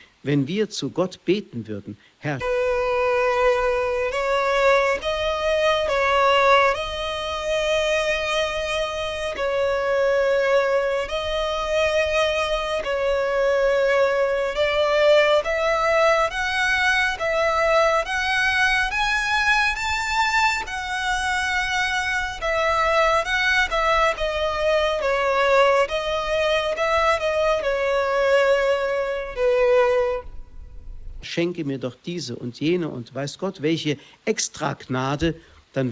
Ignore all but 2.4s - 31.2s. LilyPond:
\new Staff \with { instrumentName = "violin" } { \time 4/4 \tempo 4 = 69 b'2 cis''4 dis''4 | cis''4 dis''2. | cis''2 dis''2 | cis''2 d''4 e''4 |
fis''4 e''4 fis''4 gis''4 | a''4 fis''2 e''4 | fis''8 e''8 dis''4 cis''4 dis''4 | e''8 dis''8 cis''2 b'4 | }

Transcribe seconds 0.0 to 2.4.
wenn wir zu Gott beten würden, Herr,